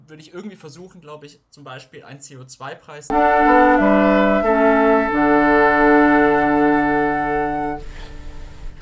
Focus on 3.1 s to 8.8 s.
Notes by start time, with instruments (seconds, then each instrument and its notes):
3.10 bassoon D4, clarinet D4, oboe A4, flute F#5
3.46 bassoon B3
3.76 bassoon G3, oboe B4, flute E5
4.42 bassoon A3, clarinet C#4, oboe A4
5.09 bassoon D3, clarinet D4, flute F#5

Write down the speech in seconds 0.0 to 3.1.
würde ich irgendwie versuchen, glaube ich, zum Beispiel einen CO2-Preis,